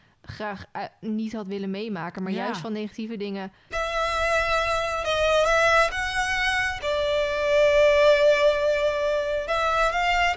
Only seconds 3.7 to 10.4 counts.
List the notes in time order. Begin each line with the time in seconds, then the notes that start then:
3.72 E5
5.04 D#5
5.45 E5
5.91 F#5
6.82 D5
9.47 E5
9.91 F5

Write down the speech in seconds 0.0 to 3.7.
graag eh, niet had willen meemaken. Maar Ja. juist van negatieve dingen.